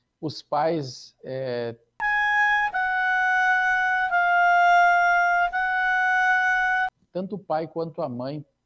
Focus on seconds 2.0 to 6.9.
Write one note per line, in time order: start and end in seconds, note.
2.00 2.70 G#5
2.72 4.10 F#5
4.10 5.49 F5
5.51 6.89 F#5